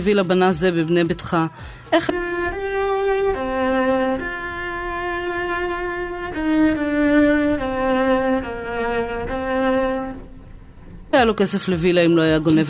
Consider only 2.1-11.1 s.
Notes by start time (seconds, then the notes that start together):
2.10 F4
2.52 G4
3.34 C4
4.19 F4
6.34 D#4
6.75 D4
7.58 C4
8.42 A#3
9.28 C4